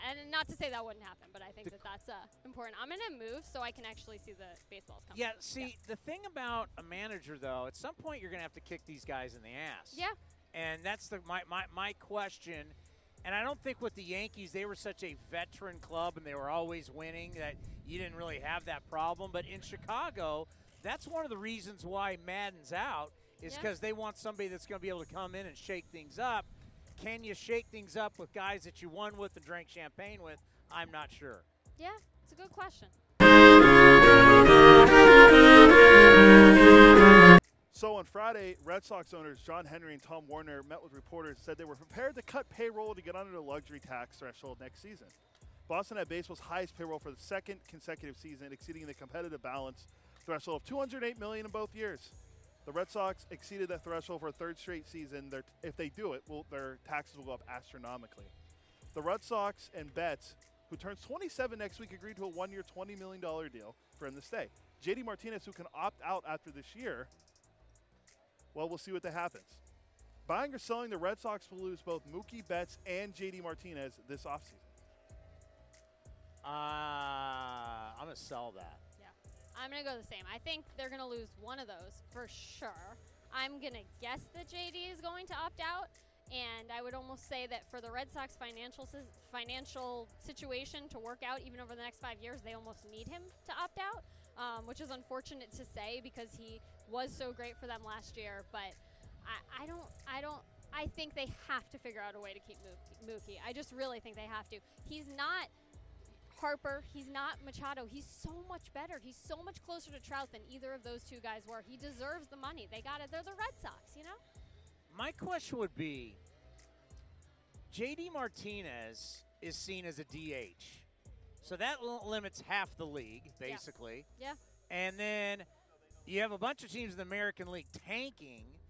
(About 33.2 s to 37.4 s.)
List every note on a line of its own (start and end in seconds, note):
33.20 33.60 G#3
33.20 33.59 D#4
33.20 34.03 G#4
33.20 33.62 C5
33.59 34.02 C#3
33.59 34.01 F4
33.59 34.44 C#5
34.02 34.44 A#2
34.02 34.46 C#4
34.02 34.24 A#4
34.26 34.46 G#4
34.44 34.87 D#3
34.44 34.87 A#3
34.44 34.88 G4
34.44 34.86 D#5
34.87 35.08 D#4
34.87 35.07 G4
34.87 35.51 A#4
34.87 35.31 A#4
35.07 35.29 C#4
35.07 35.28 F4
35.28 35.70 C4
35.28 35.69 D#4
35.28 35.69 D#5
35.54 35.73 A4
35.69 35.91 A#3
35.69 36.11 F4
35.69 36.57 A#4
35.69 36.52 C#5
35.93 36.14 G#3
36.11 36.57 G3
36.11 36.95 D#4
36.54 36.97 G#3
36.54 36.96 C5
36.61 37.39 G#4
36.97 37.18 G3
36.97 37.39 F4
36.97 37.39 C#5
37.18 37.39 F3